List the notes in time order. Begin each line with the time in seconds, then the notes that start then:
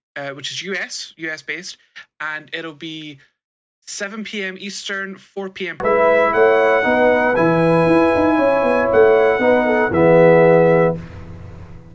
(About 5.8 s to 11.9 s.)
5.80 G#3 E4 B4 E5
6.33 A3 C#5 F#5
6.82 B3 D#4 B4
7.35 E3 E4 G#5
7.86 E4
8.15 D#4
8.35 C#4 C#5
8.63 B3
8.92 A3 F#5
9.38 B3 D#4 B4
9.66 A4
9.90 E3 B3 G#4 E5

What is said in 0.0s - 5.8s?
uh, which is US, US based, and it'll be 7 p.m. Eastern, 4 p.m.